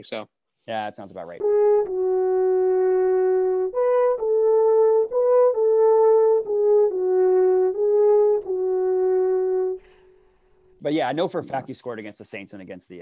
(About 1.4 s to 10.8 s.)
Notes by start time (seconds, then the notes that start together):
1.40 G#4
1.85 F#4
3.73 B4
4.18 A4
5.11 B4
5.53 A4
6.45 G#4
6.90 F#4
7.73 G#4
8.45 F#4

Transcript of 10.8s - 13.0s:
But yeah, I know for a fact he scored against the Saints and against the